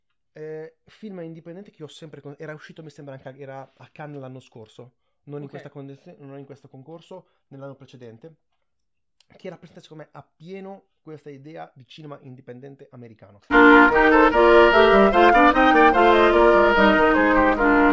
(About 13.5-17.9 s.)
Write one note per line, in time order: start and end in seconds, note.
13.50 13.89 A#3
13.50 13.90 D4
13.50 13.91 F4
13.50 14.11 A#4
13.89 14.30 D#3
13.89 14.32 D#4
13.89 14.10 G4
14.10 14.30 A4
14.10 14.32 C5
14.30 14.71 A#3
14.30 14.72 F4
14.30 15.11 A#4
14.30 14.72 D5
14.71 14.91 A3
14.71 15.12 G4
14.71 15.12 E5
14.91 15.11 G3
15.11 15.32 A3
15.11 15.33 F4
15.11 15.32 C5
15.11 15.52 F5
15.32 15.52 B3
15.32 15.51 D4
15.32 15.54 D5
15.51 15.72 C4
15.51 15.91 D#4
15.51 15.74 D#5
15.51 15.94 G5
15.72 15.92 A#3
15.72 15.92 D5
15.92 16.32 A3
15.92 16.74 F4
15.92 16.32 C5
15.92 16.12 F5
16.12 16.32 D#5
16.32 16.52 A#3
16.32 17.14 A#4
16.32 16.72 D5
16.54 16.74 G#3
16.74 16.95 G3
16.74 17.57 D#4
16.74 17.14 D#5
16.95 17.16 D#3
17.14 17.93 G#3
17.14 17.35 G#4
17.14 17.54 C5
17.35 17.55 G4
17.55 17.93 D4
17.55 17.93 F4
17.55 17.93 A#4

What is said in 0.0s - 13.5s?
Eh, film indipendente che ho sempre... con- Era uscito, mi sembra, anche era a Cannes l'anno scorso. Non, in Ok. questa condizione- non in questo concorso, nell'anno precedente. Che rappresenta, secondo me, appieno questa idea di cinema indipendente americano.